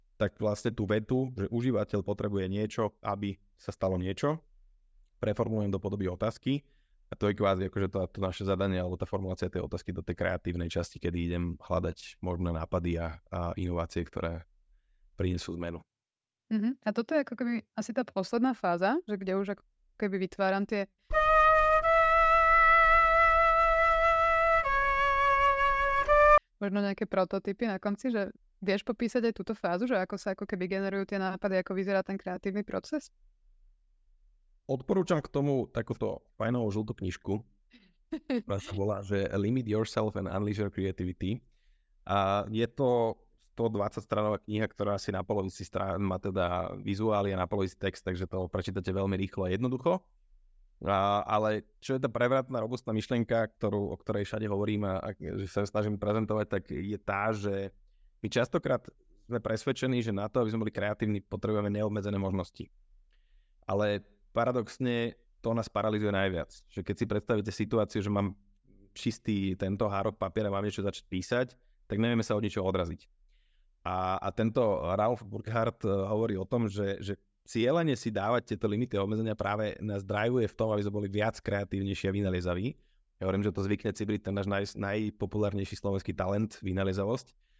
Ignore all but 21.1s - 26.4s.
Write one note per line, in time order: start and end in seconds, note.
21.12 21.82 D#5
21.82 24.63 E5
24.63 26.04 C#5
26.07 26.38 D5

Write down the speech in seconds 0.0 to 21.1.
tak vlastne tú vetu, že užívateľ potrebuje niečo, aby sa stalo niečo, preformulujem do podoby otázky a to je kvázi akože to, to naše zadanie alebo tá formulácia tej otázky do tej kreatívnej časti, kedy idem hľadať možné nápady a, a inovácie, ktoré prinesú zmenu. Uh-huh. A toto je ako keby asi tá posledná fáza, že kde už ako keby vytváram tie